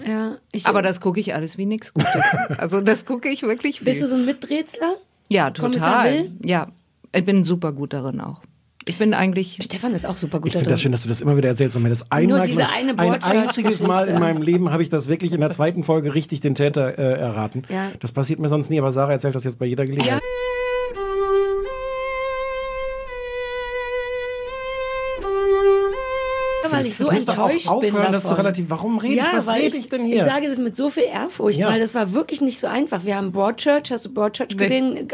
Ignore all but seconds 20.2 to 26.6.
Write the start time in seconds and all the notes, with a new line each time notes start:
20.20 B4
20.95 G4
21.64 C5
23.06 B4
24.47 C5
25.22 G4
25.93 C5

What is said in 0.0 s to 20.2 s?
Ja, ich, Aber das gucke ich alles wie nichts Gutes. Also das gucke ich wirklich viel. bist du so ein Miträtsler? ja, total. Ja, ich bin super gut darin auch. Ich bin eigentlich Stefan ist auch super gut Ich finde das schön, dass du das immer wieder erzählst und mir das einmal diese gemacht- eine ein einziges Mal in meinem Leben habe ich das wirklich in der zweiten Folge richtig den Täter äh, erraten. Ja. Das passiert mir sonst nie, aber Sarah erzählt das jetzt bei jeder Gelegenheit.